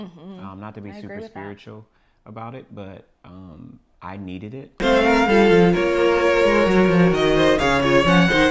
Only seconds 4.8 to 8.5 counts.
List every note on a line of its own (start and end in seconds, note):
4.80 5.27 A3
4.80 5.27 C4
4.80 5.04 C5
4.80 5.74 F5
5.05 5.27 A#4
5.27 5.50 G3
5.27 6.67 F4
5.27 5.72 A4
5.50 5.73 F3
5.72 6.44 A#3
5.72 7.35 A#4
5.72 7.13 C#5
6.44 6.66 G#3
6.66 6.89 F#3
6.66 7.59 F#4
6.89 7.11 F3
7.11 7.57 D#3
7.11 7.58 D#5
7.35 7.58 C5
7.58 8.05 C#3
7.58 7.82 G#4
7.58 8.28 C#5
7.58 7.82 F5
7.82 8.04 F4
7.82 8.05 C#5
8.04 8.28 F3
8.04 8.27 C#4
8.04 8.50 F#5
8.28 8.50 D#3
8.28 8.50 D#4
8.28 8.50 C5